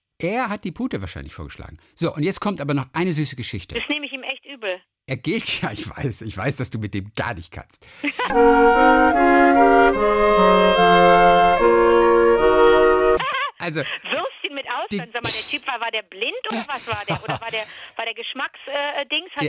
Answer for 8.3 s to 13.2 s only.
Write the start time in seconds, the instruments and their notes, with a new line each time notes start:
8.30 bassoon A#3, clarinet C#4, oboe A#4, flute F#5
8.73 bassoon C4, clarinet D#4
9.10 bassoon C#4, oboe G#4, flute F5
9.16 clarinet F4
9.55 clarinet G4, oboe A#4
9.91 bassoon G#3, clarinet G#4, oboe C5, flute D#5
10.36 bassoon F#3
10.74 bassoon F3, clarinet A4, flute F5
11.56 bassoon A#3, clarinet F4, flute C#5
12.00 oboe A#4
12.36 bassoon D#3, clarinet F#4, flute D#5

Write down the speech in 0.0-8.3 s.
Er hat die Pute wahrscheinlich vorgeschlagen. So, und jetzt kommt aber noch eine süße Geschichte. Das nehme ich ihm echt übel. Er gilt, ja, ich weiß, ich weiß, dass du mit dem gar nicht kannst.